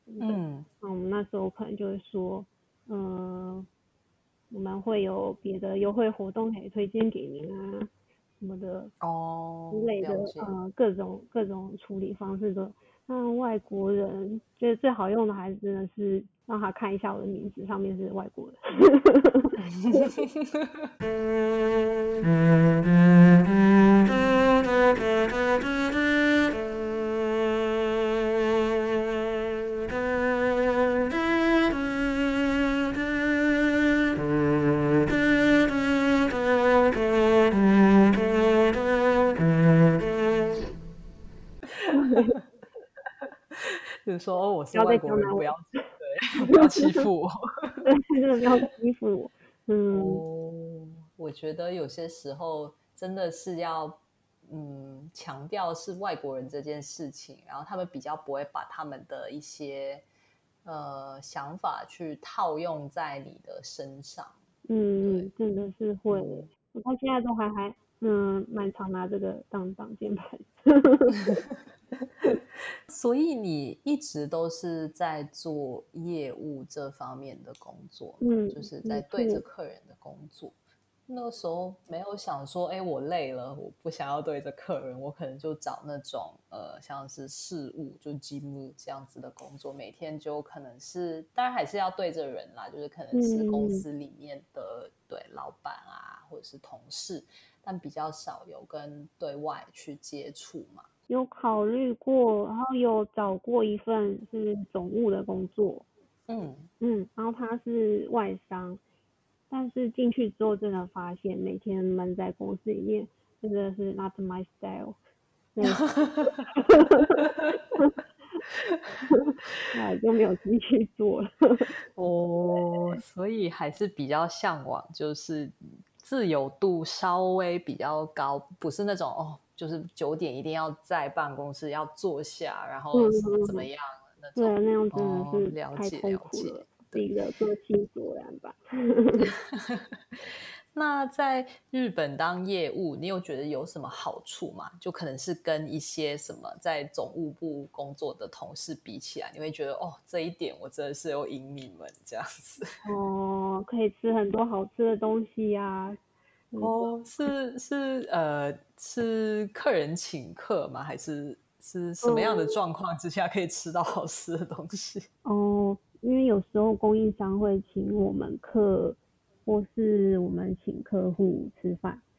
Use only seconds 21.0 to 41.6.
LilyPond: \new Staff \with { instrumentName = "cello" } { \time 4/4 \tempo 4 = 98 a2 e4 f4 | g4 c'4 b8 a8 b8 cis'8 | d'4 a2.~ | a2~ a8 b4.~ |
b8 e'4 cis'2 d'8~ | d'4. d4. d'4 | cis'4 b4 a4 g4 | a4 b4 e4 a4 | }